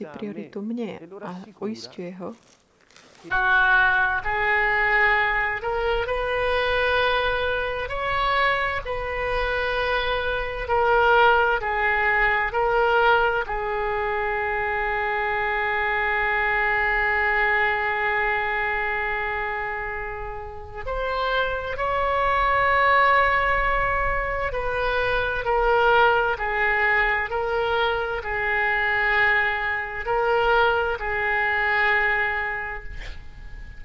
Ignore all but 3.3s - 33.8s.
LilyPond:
\new Staff \with { instrumentName = "oboe" } { \time 4/4 \tempo 4 = 65 fis'4 gis'4. ais'8 b'4~ | b'4 cis''4 b'2 | ais'4 gis'4 ais'4 gis'4~ | gis'1~ |
gis'2. c''4 | cis''2. b'4 | ais'4 gis'4 ais'4 gis'4~ | gis'4 ais'4 gis'2 | }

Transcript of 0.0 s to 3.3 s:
prioritu mne a uistuje ho,